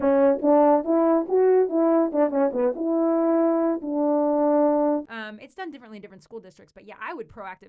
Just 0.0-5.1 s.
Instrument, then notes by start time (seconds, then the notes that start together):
horn
0.00 C#4
0.42 D4
0.84 E4
1.28 F#4
1.69 E4
2.12 D4
2.29 C#4
2.52 B3
2.75 E4
3.81 D4